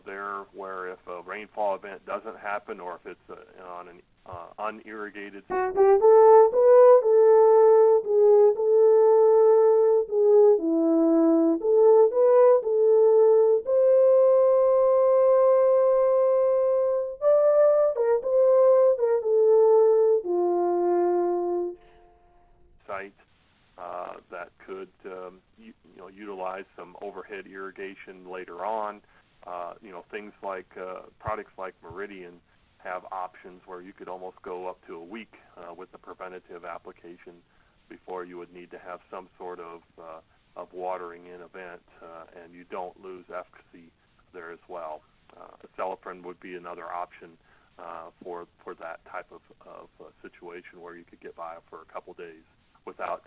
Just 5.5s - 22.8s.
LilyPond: \new Staff \with { instrumentName = "horn" } { \time 4/4 \tempo 4 = 118 fis'8 g'8 a'4 b'4 a'4~ | a'4 gis'4 a'2~ | a'4 gis'4 e'2 | a'4 b'4 a'2 |
c''1~ | c''2. d''4~ | d''8 ais'8 c''4. ais'8 a'4~ | a'4 f'2. | }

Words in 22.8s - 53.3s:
site, uh, that could um, you, you know utilize some overhead irrigation later on. Uh, you know things like uh, products like Meridian have options where you could almost go up to a week uh, with the preventative application before you would need to have some sort of uh, of watering in event, uh, and you don't lose efficacy there as well. Uh, acelepryn would be another option uh, for for that type of, of uh, situation where you could get by for a couple days without